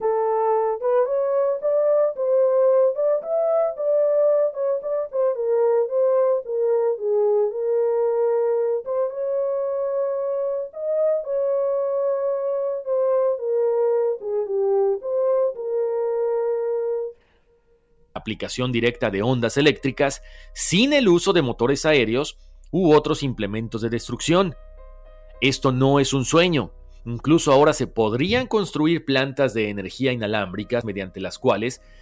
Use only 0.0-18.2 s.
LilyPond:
\new Staff \with { instrumentName = "horn" } { \time 4/4 \tempo 4 = 112 a'4. b'8 cis''4 d''4 | c''4. d''8 e''4 d''4~ | d''8 cis''8 d''8 c''8 ais'4 c''4 | ais'4 gis'4 ais'2~ |
ais'8 c''8 cis''2. | dis''4 cis''2. | c''4 ais'4. gis'8 g'4 | c''4 ais'2. | }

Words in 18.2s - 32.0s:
aplicación directa de ondas eléctricas sin el uso de motores aéreos u otros implementos de destrucción. Esto no es un sueño, Incluso ahora se podrían construir plantas de energía inalámbricas mediante las cuales